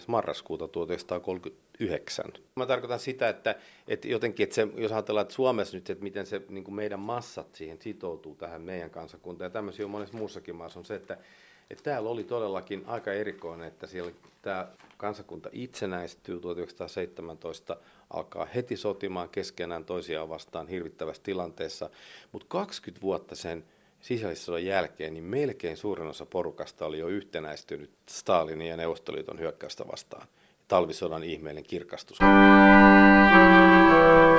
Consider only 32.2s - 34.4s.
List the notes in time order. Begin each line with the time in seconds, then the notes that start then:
32.20 G3 D4 G4 B4
33.29 F#3 E4 C#5
33.87 E3